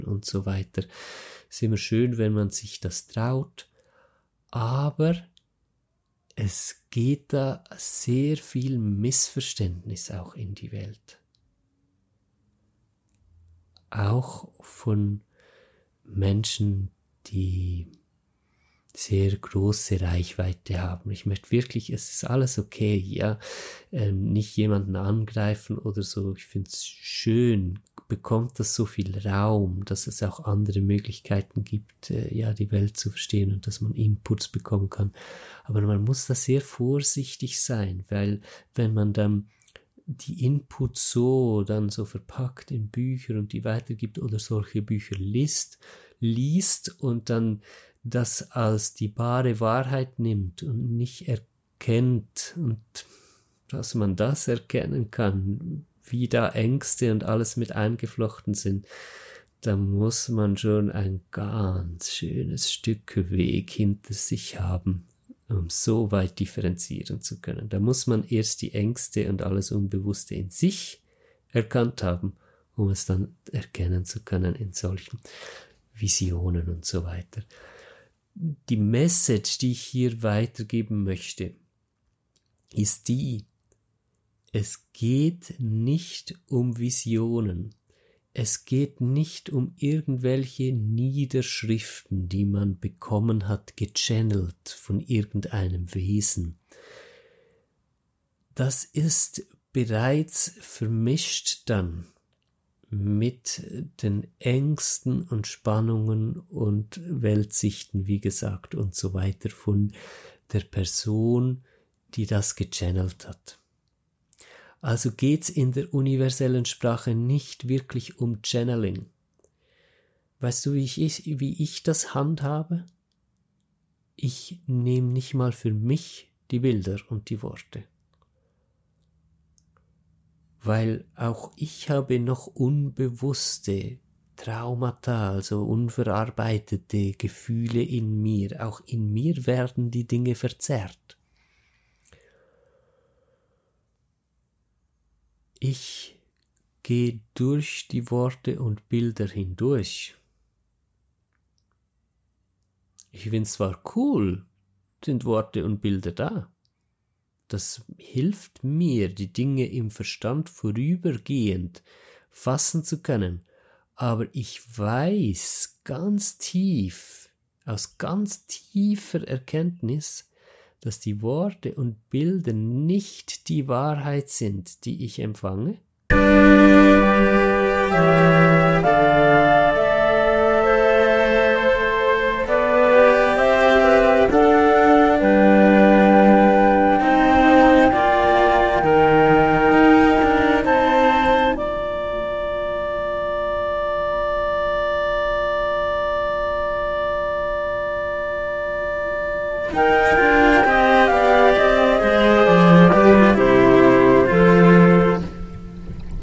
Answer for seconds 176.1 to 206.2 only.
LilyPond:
<<
  \new Staff \with { instrumentName = "flute" } { \time 4/4 \tempo 4 = 66 d''2 e''4 f''4 | e''2 c''4 d''4 | e''4 fis''4 g''2~ | g''1 |
a''4 ais''2.~ | ais''1~ | ais''2 g''4. f''8 | dis''4 d''4 c''2 | }
  \new Staff \with { instrumentName = "clarinet" } { \time 4/4 b'2 cis''4 d''4~ | d''4 c''2 b'4 | c''8 b'8 a'4 b'2 | c''4 d''4 ais'2 |
c''4 d''2.~ | d''1~ | d''2 ais'4 dis''8 d''8~ | d''8 c''4 b'8 g'4 a'4 | }
  \new Staff \with { instrumentName = "cello" } { \time 4/4 d'4 g'2 a'4~ | a'2.~ a'8 g'8~ | g'4 d'2. | dis'4 f'4 dis'2~ |
dis'4 f'2.~ | f'1~ | f'2 dis'8 f'8 g'4~ | g'8 gis'4 g'16 f'16 e'4 f'4 | }
  \new Staff \with { instrumentName = "cello" } { \time 4/4 g2 e4 d4 | a2. b4 | c'4 d'4 g2 | c'4 ais4 dis4 dis'8 d'8 |
c'4 ais2.~ | ais1~ | ais2 dis'8 d'8 c'8 b8 | c'8 gis8 f8 g8 c4 f4 | }
>>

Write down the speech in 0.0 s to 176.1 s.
und so weiter. Es ist immer schön, wenn man sich das traut, aber es geht da sehr viel Missverständnis auch in die Welt auch von Menschen, die sehr große Reichweite haben. Ich möchte wirklich, es ist alles okay, ja, ähm, nicht jemanden angreifen oder so. Ich finde es schön, bekommt das so viel Raum, dass es auch andere Möglichkeiten gibt, äh, ja, die Welt zu verstehen und dass man Inputs bekommen kann. Aber man muss da sehr vorsichtig sein, weil wenn man dann die Inputs so dann so verpackt in Bücher und die weitergibt oder solche Bücher liest, liest und dann das als die bare Wahrheit nimmt und nicht erkennt und dass man das erkennen kann, wie da Ängste und alles mit eingeflochten sind, da muss man schon ein ganz schönes Stück Weg hinter sich haben, um so weit differenzieren zu können. Da muss man erst die Ängste und alles Unbewusste in sich erkannt haben, um es dann erkennen zu können in solchen Visionen und so weiter. Die Message, die ich hier weitergeben möchte, ist die, es geht nicht um Visionen. Es geht nicht um irgendwelche Niederschriften, die man bekommen hat, gechannelt von irgendeinem Wesen. Das ist bereits vermischt dann mit den Ängsten und Spannungen und Weltsichten, wie gesagt, und so weiter von der Person, die das gechannelt hat. Also geht's in der universellen Sprache nicht wirklich um Channeling. Weißt du, wie ich, wie ich das handhabe? Ich nehme nicht mal für mich die Bilder und die Worte. Weil auch ich habe noch unbewusste Traumata, also unverarbeitete Gefühle in mir. Auch in mir werden die Dinge verzerrt. Ich gehe durch die Worte und Bilder hindurch. Ich finde zwar cool, sind Worte und Bilder da. Das hilft mir, die Dinge im Verstand vorübergehend fassen zu können. Aber ich weiß ganz tief, aus ganz tiefer Erkenntnis, dass die Worte und Bilder nicht die Wahrheit sind, die ich empfange,